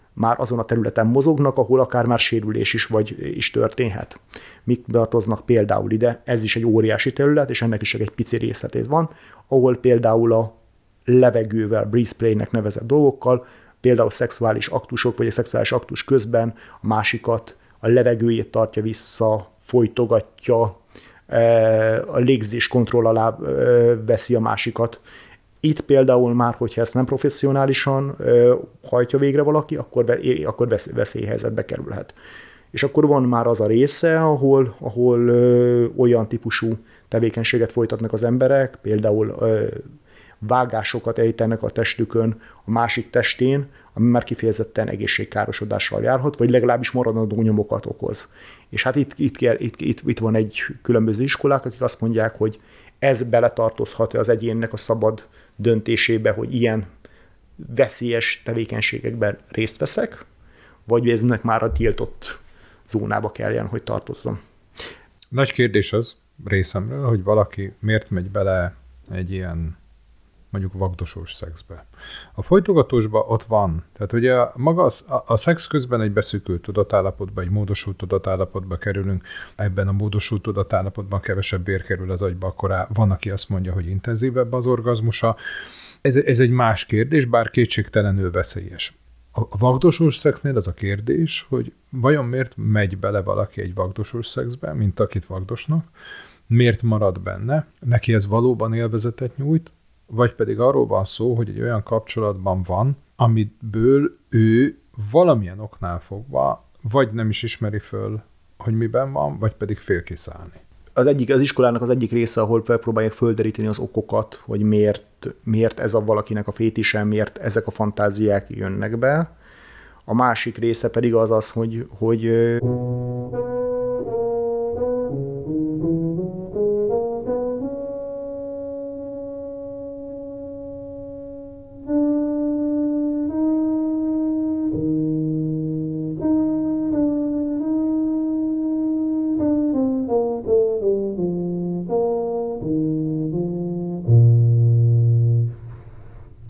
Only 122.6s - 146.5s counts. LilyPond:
\new Staff \with { instrumentName = "tuba" } { \time 4/4 \tempo 4 = 84 b,4 b4 ais4 b8 cis8 | dis8 e8 fis8 gis8 ais8 b8 cis'4~ | cis'1~ | cis'4 d'2 dis'4~ |
dis'4 dis2 dis'4 | d'4 dis'2~ dis'8 d'8 | c'8 ais8 a8 g8 f4 ais4 | dis4 f4 ais,2 | }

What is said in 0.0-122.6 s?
már azon a területen mozognak, ahol akár már sérülés is vagy is történhet. Mik tartoznak például ide? Ez is egy óriási terület, és ennek is csak egy pici részletét van, ahol például a levegővel, breeze play-nek nevezett dolgokkal, például szexuális aktusok, vagy a szexuális aktus közben a másikat a levegőjét tartja vissza, folytogatja, a légzés kontroll alá veszi a másikat. Itt például már, hogyha ezt nem professzionálisan hajtja végre valaki, akkor, akkor veszélyhelyzetbe kerülhet. És akkor van már az a része, ahol, ahol olyan típusú tevékenységet folytatnak az emberek, például vágásokat ejtenek a testükön a másik testén, ami már kifejezetten egészségkárosodással járhat, vagy legalábbis maradandó nyomokat okoz. És hát itt, itt, itt, itt, itt van egy különböző iskolák, akik azt mondják, hogy ez beletartozhat az egyénnek a szabad döntésébe, hogy ilyen veszélyes tevékenységekben részt veszek, vagy eznek már a tiltott zónába kelljen, hogy tartozzon. Nagy kérdés az részemről, hogy valaki miért megy bele egy ilyen mondjuk vagdosós szexbe. A folytogatósban ott van. Tehát ugye maga a, a szex közben egy beszűkült tudatállapotba, egy módosult tudatállapotba kerülünk, ebben a módosult tudatállapotban kevesebb bér kerül az agyba, akkor á, van, aki azt mondja, hogy intenzívebb az orgazmusa. Ez, ez egy más kérdés, bár kétségtelenül veszélyes. A, vagdosós szexnél az a kérdés, hogy vajon miért megy bele valaki egy vagdosós szexbe, mint akit vagdosnak, miért marad benne, neki ez valóban élvezetet nyújt, vagy pedig arról van szó, hogy egy olyan kapcsolatban van, amiből ő valamilyen oknál fogva vagy nem is ismeri föl, hogy miben van, vagy pedig fél. Az, egyik, az iskolának az egyik része, ahol felpróbálják földeríteni az okokat, hogy miért, miért ez a valakinek a fétise, miért ezek a fantáziák jönnek be. A másik része pedig az az, hogy, hogy